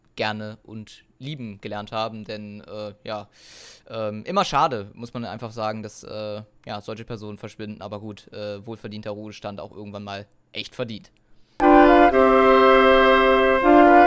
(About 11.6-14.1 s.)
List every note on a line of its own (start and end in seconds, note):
11.60 12.10 D4
11.60 12.10 F4
11.60 12.11 B4
11.60 11.85 G5
11.87 12.11 F5
12.10 13.61 C4
12.10 13.60 G4
12.10 13.86 C5
12.10 13.61 E5
13.61 14.07 D4
13.61 14.07 F4
13.61 14.07 F5
13.86 14.07 B4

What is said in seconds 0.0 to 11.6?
gerne und lieben gelernt haben. Denn äh, ja, ähm, immer schade, muss man einfach sagen, dass äh, ja, solche Personen verschwinden. Aber gut, äh, wohlverdienter Ruhestand auch irgendwann mal echt verdient.